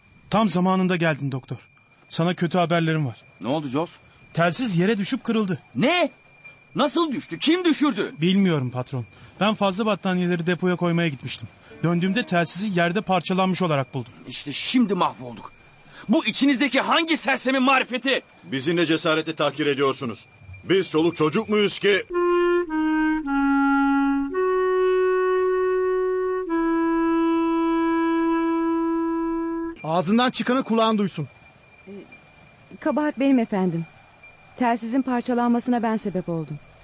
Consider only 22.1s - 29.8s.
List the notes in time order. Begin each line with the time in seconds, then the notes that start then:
22.10 F4
22.65 D#4
23.23 C#4
24.29 F#4
26.46 E4